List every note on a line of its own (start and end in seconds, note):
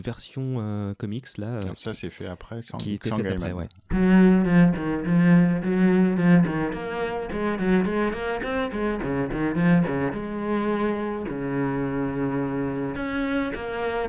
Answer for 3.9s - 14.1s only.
3.92 4.45 F#3
4.45 4.73 F3
4.76 5.04 D#3
5.05 5.62 F3
5.62 6.16 F#3
6.16 6.45 F3
6.46 6.72 D#3
6.72 7.29 A#3
7.32 7.58 G#3
7.58 7.85 F#3
7.85 8.12 G#3
8.12 8.41 A#3
8.42 8.71 C4
8.72 9.00 G#3
9.02 9.30 C#3
9.32 9.55 D#3
9.55 9.83 F3
9.87 10.12 C#3
10.12 11.25 G#3
11.28 12.95 C#3
12.95 13.52 C#4
13.54 14.09 A#3